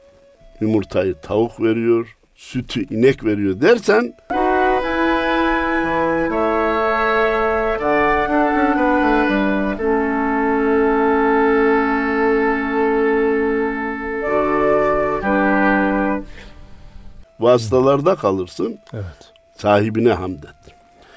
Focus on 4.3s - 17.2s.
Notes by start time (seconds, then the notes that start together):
4.30 D#4 F#4 B4 F#5
4.82 E4 G#5
5.82 E3
6.28 A3 C#5 E5
6.79 A4
7.78 D3 D5 F#5
8.26 D4 A4
8.54 C#4
8.75 B3 B4
9.01 A3
9.28 G3 E5
9.77 A3 C#4 A4
14.22 D3 F#4 D5
15.20 G3 D4 G4 B4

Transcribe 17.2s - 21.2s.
vasıtalarda kalırsın. Evet. Sahibine hamd et.